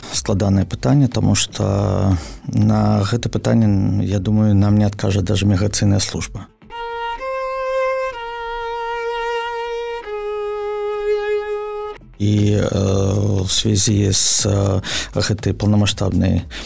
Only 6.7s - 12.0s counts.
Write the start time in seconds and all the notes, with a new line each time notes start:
6.70 A#4
7.19 C5
8.12 A#4
10.04 G#4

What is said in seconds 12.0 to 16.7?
І в связи з гэтай паўнамасштабнай